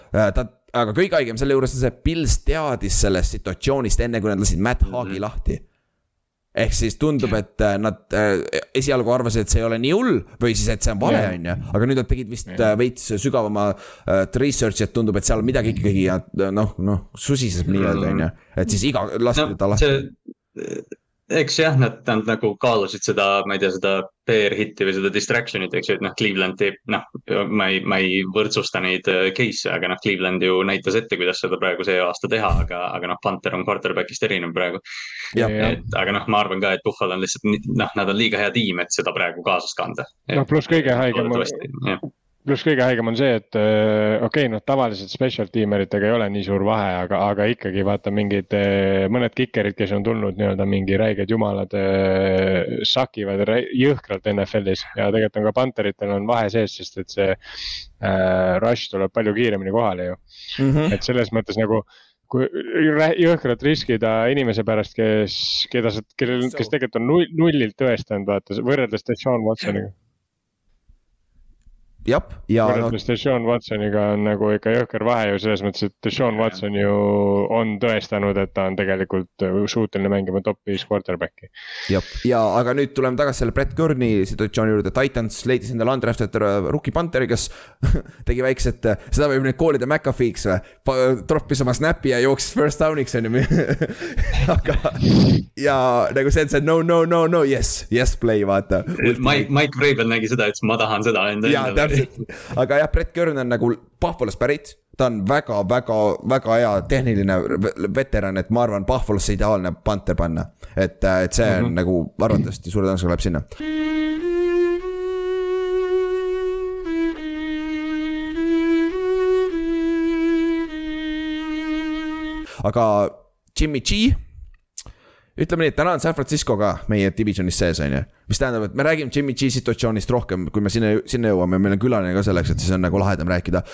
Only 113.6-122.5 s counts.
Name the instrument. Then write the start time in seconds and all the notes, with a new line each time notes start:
viola
113.60 D#4
114.20 F4
114.79 F#4
116.84 E4
117.17 D#4
118.35 E4
118.90 F#4
119.51 E4
120.68 D#4